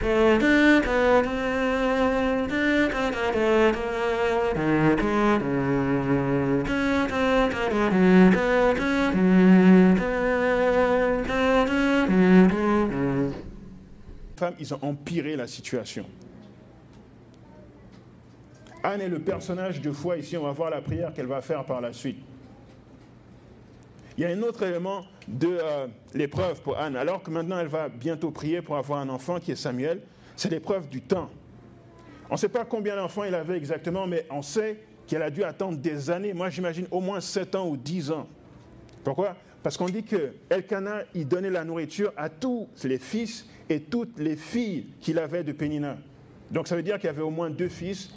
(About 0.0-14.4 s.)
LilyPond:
\new Staff \with { instrumentName = "cello" } { \time 4/4 \tempo 4 = 144 a4 d'4 b4 c'4~ | c'2 d'4 c'8 ais8 | a4 ais2 dis4 | gis4 cis2. |
cis'4 c'4 ais8 gis8 fis4 | b4 cis'4 fis2 | b2. c'4 | cis'4 fis4 gis4 cis4 | }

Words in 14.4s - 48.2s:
femme, ils ont empiré la situation. Anne est le personnage de foi ici. On va voir la prière qu'elle va faire par la suite. Il y a un autre élément de euh, l'épreuve pour Anne. Alors que maintenant elle va bientôt prier pour avoir un enfant qui est Samuel, c'est l'épreuve du temps. On ne sait pas combien d'enfants il avait exactement, mais on sait qu'elle a dû attendre des années. Moi, j'imagine au moins 7 ans ou 10 ans. Pourquoi? Parce qu'on dit que Elkanah, il donnait la nourriture à tous les fils et toutes les filles qu'il avait de Pénina. Donc ça veut dire qu'il y avait au moins deux fils